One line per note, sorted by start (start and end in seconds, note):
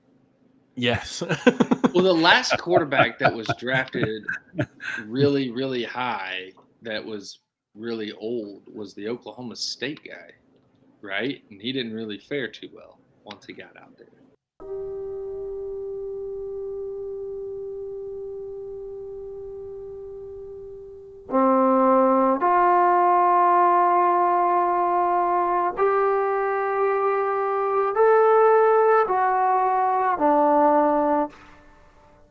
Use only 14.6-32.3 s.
14.60 21.27 G4
21.30 22.40 C4
22.40 25.73 F4
25.77 27.95 G4
27.95 29.06 A4
29.07 30.18 F#4
30.18 31.29 D4